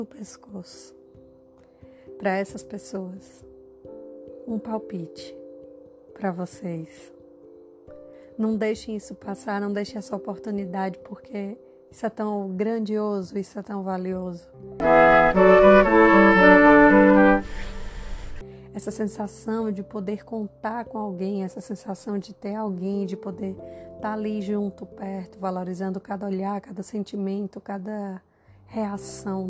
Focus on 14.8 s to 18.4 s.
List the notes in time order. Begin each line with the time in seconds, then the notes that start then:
14.80 E3 B3 G#4 E5
15.33 F#3 F#4 A4 D5
15.61 G3 B4
15.83 A3 E4 A4 C#5
16.11 G3
16.34 F#3 D4 D5
16.63 D3
16.89 G3 B4
17.15 G4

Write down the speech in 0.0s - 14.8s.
pescoço. Para essas pessoas, um palpite para vocês. Não deixem isso passar, não deixem essa oportunidade, porque isso é tão grandioso, isso é tão valioso